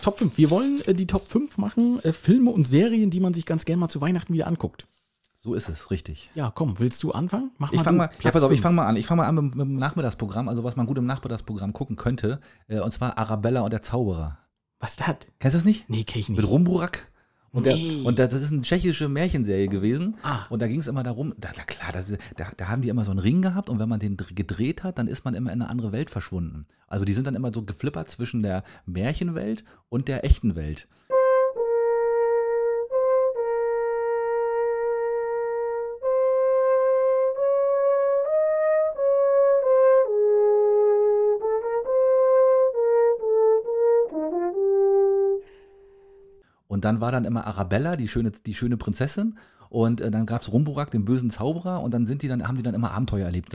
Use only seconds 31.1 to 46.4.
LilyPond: \new Staff \with { instrumentName = "horn" } { \time 4/4 \tempo 4 = 134 c''4 ais'2. | c''4 ais'2.~ | ais'2. c''4~ | c''2 cis''2 |
dis''4. cis''4. c''4 | gis'2. a'8 ais'8 | c''2 ais'4 a'4 | ais'4 dis'8 f'8 g'2 | }